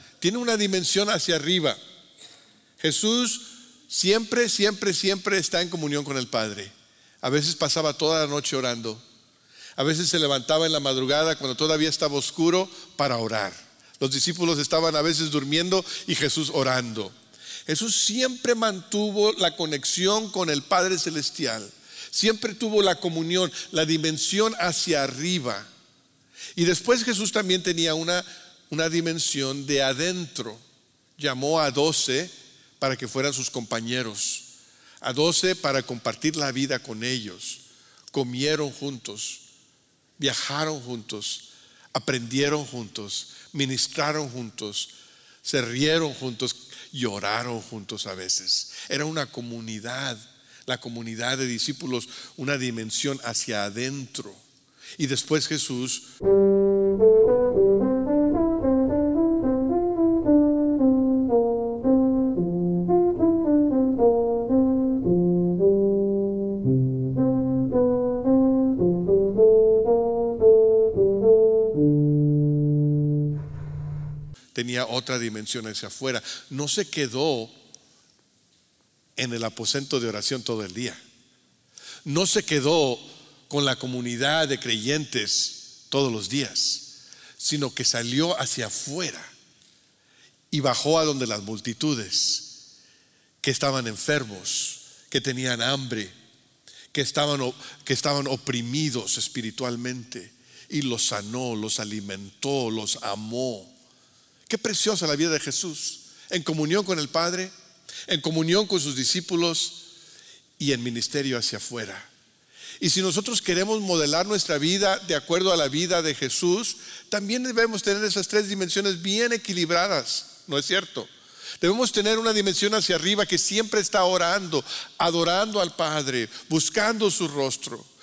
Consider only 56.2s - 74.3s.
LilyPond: \new Staff \with { instrumentName = "tuba" } { \time 4/4 \tempo 4 = 112 g4. a8 b8 g8 c'8 d'8 | e'8 c'8 d'8 e'8 c'8 f'8 e'8 d'8~ | d'8 c'4 ais4 c'4 f8~ | f8 f'8 e'8 d'8 c'8 ais4 c'8~ |
c'8 f4 g2 c8~ | c8 c'4 b4 c'4 f8 | g8 a4 ais4 a4 g8 | a4 d2. | }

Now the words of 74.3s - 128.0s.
tenía otra dimensión hacia afuera. No se quedó en el aposento de oración todo el día. No se quedó con la comunidad de creyentes todos los días, sino que salió hacia afuera y bajó a donde las multitudes que estaban enfermos, que tenían hambre, que estaban, que estaban oprimidos espiritualmente, y los sanó, los alimentó, los amó. Qué preciosa la vida de Jesús, en comunión con el Padre, en comunión con sus discípulos y en ministerio hacia afuera. Y si nosotros queremos modelar nuestra vida de acuerdo a la vida de Jesús, también debemos tener esas tres dimensiones bien equilibradas, ¿no es cierto? Debemos tener una dimensión hacia arriba que siempre está orando, adorando al Padre, buscando su rostro.